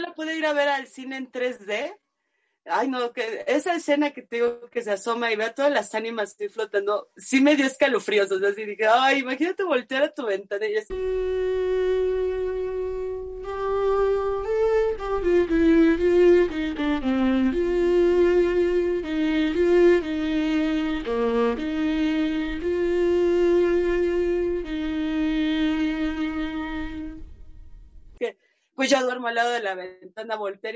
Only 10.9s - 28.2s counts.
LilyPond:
\new Staff \with { instrumentName = "viola" } { \time 4/4 \tempo 4 = 118 fis'1~ | fis'4 g'2 a'4 | g'8 f'8 e'4 f'4 dis'8 d'8 | c'4 f'2. |
dis'4 f'4 dis'2 | ais4 dis'2 f'4~ | f'2. dis'4~ | dis'1 | }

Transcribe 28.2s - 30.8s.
que, pues yo duermo al lado de la ventana, voltear